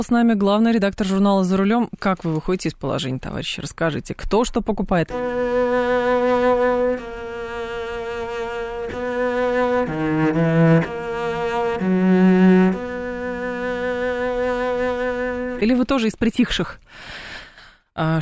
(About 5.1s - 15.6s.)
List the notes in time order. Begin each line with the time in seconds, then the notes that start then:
5.10 B3
6.98 A#3
8.92 B3
9.87 D#3
10.34 E3
10.84 A#3
11.79 F#3
12.73 B3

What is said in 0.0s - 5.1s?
с нами, главный редактор журнала «За рулем». Как вы выходите из положения, товарищи? Расскажите, кто что покупает?